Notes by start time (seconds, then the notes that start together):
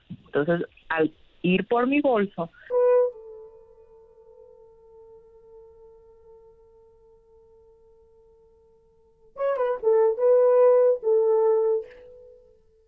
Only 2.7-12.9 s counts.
2.70 B4
3.12 A4
9.36 C#5
9.56 B4
9.82 A4
10.17 B4
11.02 A4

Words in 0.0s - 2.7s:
Entonces, al ir por mi bolso,